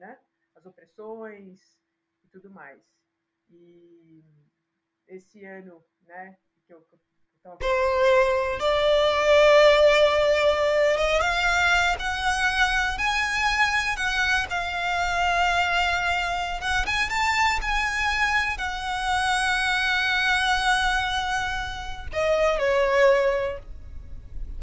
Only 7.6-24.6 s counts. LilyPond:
\new Staff \with { instrumentName = "violin" } { \time 4/4 \tempo 4 = 120 c''2 d''2~ | d''2~ d''8. dis''8 f''8.~ | f''8. fis''2 gis''4~ gis''16~ | gis''8. fis''4 f''2~ f''16~ |
f''2 fis''8 gis''8 a''4 | gis''2 fis''2~ | fis''1~ | fis''4 dis''4 cis''2 | }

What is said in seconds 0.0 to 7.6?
né? As opressões e tudo mais. E esse ano, né, que eu estava